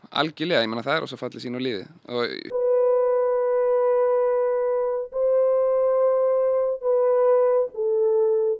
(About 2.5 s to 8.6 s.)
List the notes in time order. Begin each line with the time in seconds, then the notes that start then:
2.50 B4
5.12 C5
6.81 B4
7.74 A4